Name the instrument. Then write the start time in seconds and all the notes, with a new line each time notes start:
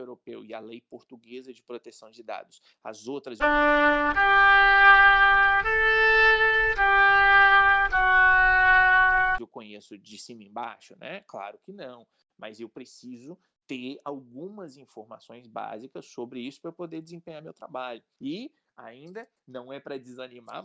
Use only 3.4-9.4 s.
oboe
3.40 D4
4.15 G4
5.63 A4
6.76 G4
7.91 F#4